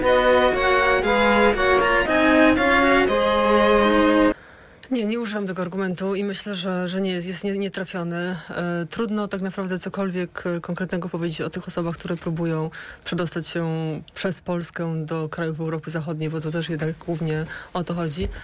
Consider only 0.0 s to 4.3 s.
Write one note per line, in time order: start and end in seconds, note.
0.00 0.52 B3
0.00 1.02 F#4
0.00 0.51 B4
0.00 0.55 D#5
0.51 1.03 A#3
0.51 1.02 C#5
0.51 1.03 F#5
1.02 1.53 G#3
1.02 1.53 G#4
1.02 1.54 B4
1.02 1.53 F5
1.53 2.04 A#3
1.53 1.79 F#4
1.53 2.04 C#5
1.53 1.80 F#5
1.80 2.06 F4
1.80 2.06 A#5
2.04 2.58 C4
2.04 2.56 D#4
2.04 2.54 D#5
2.04 2.56 G#5
2.54 3.07 C#4
2.54 2.82 F4
2.54 3.05 C#5
2.54 3.06 F5
2.82 3.07 F#4
3.06 4.32 G#3
3.06 3.82 G#4
3.06 4.32 C5
3.06 4.32 D#5
3.82 4.32 D#4